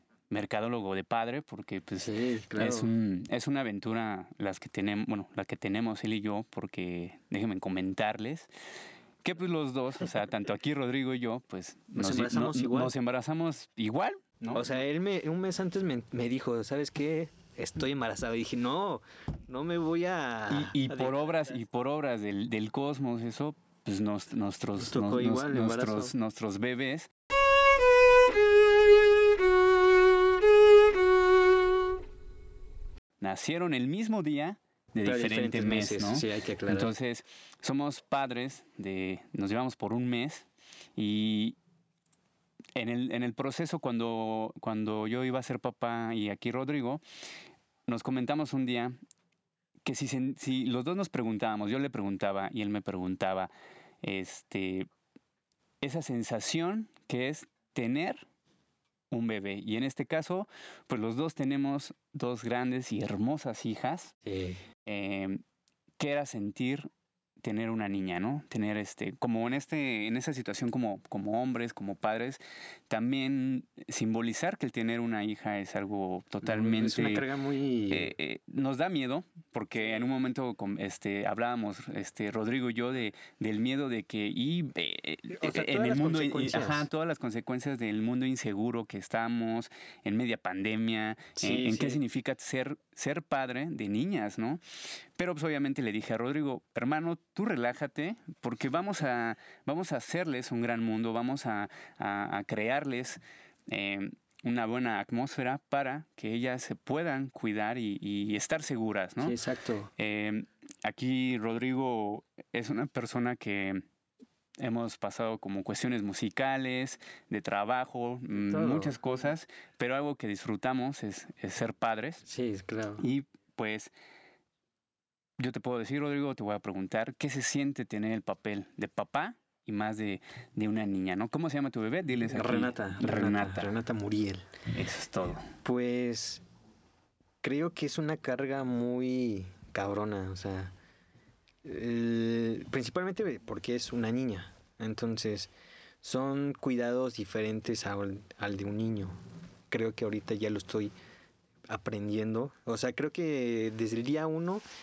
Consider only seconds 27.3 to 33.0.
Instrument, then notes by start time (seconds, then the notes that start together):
violin
27.30 C#5
27.78 B4
28.33 G#4
29.38 F#4
30.41 G#4
30.94 F#4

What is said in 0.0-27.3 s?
mercadólogo de padre, porque pues Sí, claro. es, un, es una aventura las que tenemos, bueno, la que tenemos él y yo, porque déjenme comentarles que pues los dos, o sea, tanto aquí Rodrigo y yo, pues Nos embarazamos no- igual. Nos embarazamos igual, ¿no? O sea, él me, un mes antes me, me dijo, ¿sabes qué? Estoy embarazado. Y dije, no, no me voy a... y, y a por dejar". obras y por obras del, del cosmos eso pues nos- nuestros Nos nos- nuestros bebés